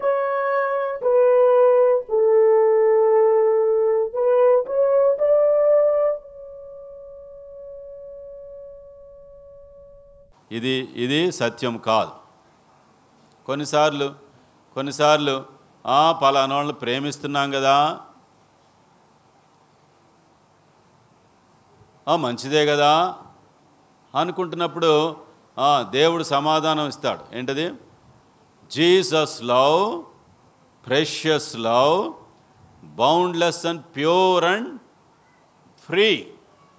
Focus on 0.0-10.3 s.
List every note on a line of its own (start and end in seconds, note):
0.00 1.00 C#5
1.01 2.05 B4
2.08 4.13 A4
4.13 4.65 B4
4.66 5.17 C#5
5.18 6.21 D5
6.21 10.32 C#5